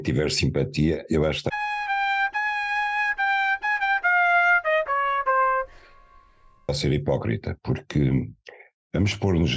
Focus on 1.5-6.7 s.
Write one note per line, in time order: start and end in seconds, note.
1.50 1.88 G#5
1.88 2.30 G5
2.32 3.16 G#5
3.17 3.59 G5
3.61 3.80 G#5
3.80 4.01 G5
4.02 4.63 F5
4.63 4.84 D#5
4.86 5.26 C#5
5.26 5.67 C5